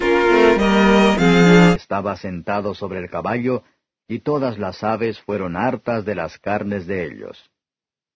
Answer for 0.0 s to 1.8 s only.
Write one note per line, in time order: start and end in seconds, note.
0.00 0.30 A#3
0.00 0.27 C#4
0.00 0.58 F4
0.00 0.58 A#4
0.28 0.55 A3
0.28 0.58 C4
0.55 1.14 G3
0.55 1.18 A#3
0.55 1.18 A#4
0.55 1.17 D#5
1.17 1.76 F3
1.17 1.44 C4
1.17 1.76 G#4
1.17 1.76 F5
1.44 1.74 D4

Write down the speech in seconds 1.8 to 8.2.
estaba sentado sobre el caballo, y todas las aves fueron hartas de las carnes de ellos.